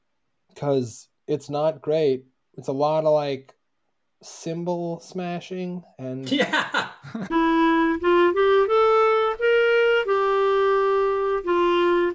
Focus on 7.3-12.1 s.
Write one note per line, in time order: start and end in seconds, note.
7.30 7.99 E4
8.00 8.33 F4
8.33 8.67 G4
8.67 9.36 A4
9.39 10.05 A#4
10.05 11.43 G4
11.43 12.12 F4